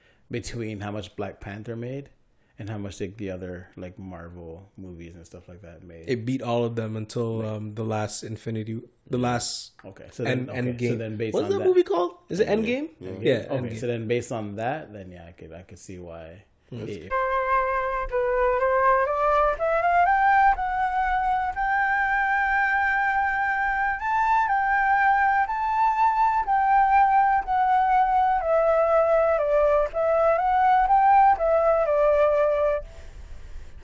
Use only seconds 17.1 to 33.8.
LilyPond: \new Staff \with { instrumentName = "flute" } { \time 4/4 \tempo 4 = 122 c''2 b'4 c''4 | d''4 e''8 f''8 g''4 fis''4~ | fis''4 g''2.~ | g''2 a''4 g''4~ |
g''4 a''2 g''4~ | g''4 fis''2 e''4~ | e''4 d''4 e''4 fis''4 | g''4 e''4 d''2 | }